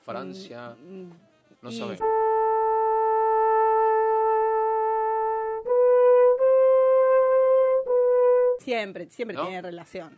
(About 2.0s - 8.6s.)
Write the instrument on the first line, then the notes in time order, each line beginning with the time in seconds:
horn
2.00 A4
5.65 B4
6.38 C5
7.86 B4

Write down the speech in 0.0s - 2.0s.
Francia. Mm, No y sabemos.